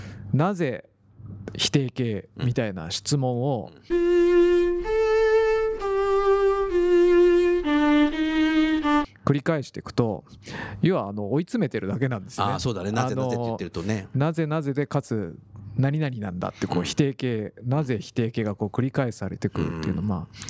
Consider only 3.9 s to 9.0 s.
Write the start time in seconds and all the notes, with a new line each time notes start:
3.90 F4
4.84 A4
5.80 G4
6.70 F4
7.64 D4
8.11 D#4
8.82 D4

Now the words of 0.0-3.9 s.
なぜ否定形みたいな質問を